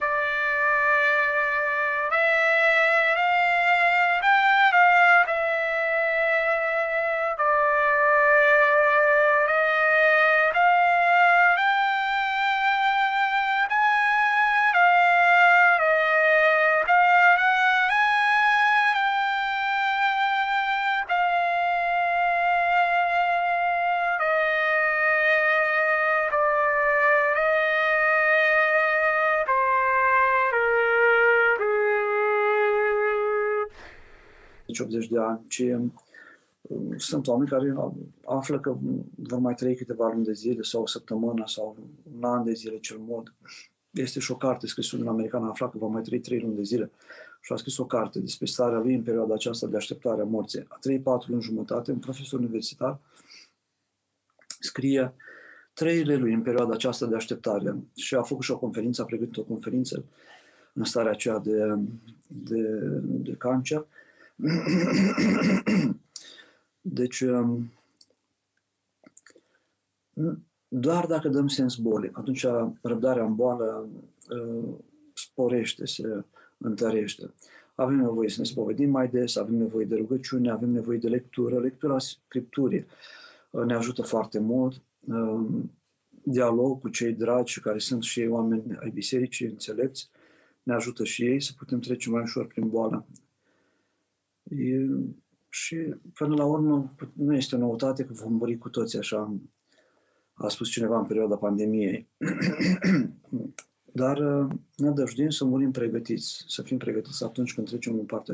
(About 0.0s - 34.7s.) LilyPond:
\new Staff \with { instrumentName = "trumpet" } { \time 4/4 \tempo 4 = 57 d''2 e''4 f''4 | g''8 f''8 e''2 d''4~ | d''4 dis''4 f''4 g''4~ | g''4 gis''4 f''4 dis''4 |
f''8 fis''8 gis''4 g''2 | f''2. dis''4~ | dis''4 d''4 dis''2 | c''4 ais'4 gis'2 | }